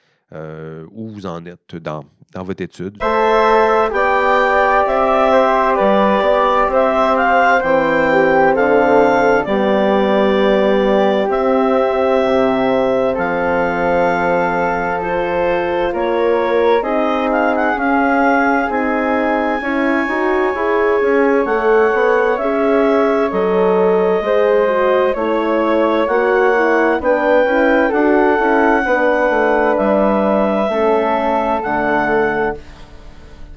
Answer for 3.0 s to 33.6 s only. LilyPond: <<
  \new Staff \with { instrumentName = "clarinet" } { \time 4/4 \tempo 4 = 65 e''4 g''4 e''4 d''4 | e''8 f''8 g''4 f''4 d''4~ | d''4 e''2 f''4~ | f''4 c''4 cis''4 dis''8 f''16 fis''16 |
f''4 gis''2. | fis''4 e''4 dis''2 | cis''4 fis''4 g''4 fis''4~ | fis''4 e''2 fis''4 | }
  \new Staff \with { instrumentName = "flute" } { \time 4/4 c''4 d''4. c''8 b'8 d''8 | c''4. g'8 a'4 g'4~ | g'2. a'4~ | a'2 ais'4 gis'4~ |
gis'2 cis''2~ | cis''2. c''4 | cis''2 b'4 a'4 | b'2 a'2 | }
  \new Staff \with { instrumentName = "horn" } { \time 4/4 a'4 g'2.~ | g'4 c'2 b4~ | b4 c'2.~ | c'4 f'2 dis'4 |
cis'4 dis'4 e'8 fis'8 gis'4 | a'4 gis'4 a'4 gis'8 fis'8 | e'4 fis'8 e'8 d'8 e'8 fis'8 e'8 | d'2 cis'4 a4 | }
  \new Staff \with { instrumentName = "bassoon" } { \time 4/4 a4 b4 c'4 g8 b8 | c'4 e4 d4 g4~ | g4 c'4 c4 f4~ | f2 ais4 c'4 |
cis'4 c'4 cis'8 dis'8 e'8 cis'8 | a8 b8 cis'4 fis4 gis4 | a4 ais4 b8 cis'8 d'8 cis'8 | b8 a8 g4 a4 d4 | }
>>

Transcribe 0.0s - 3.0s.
où vous en êtes dans, dans votre étude.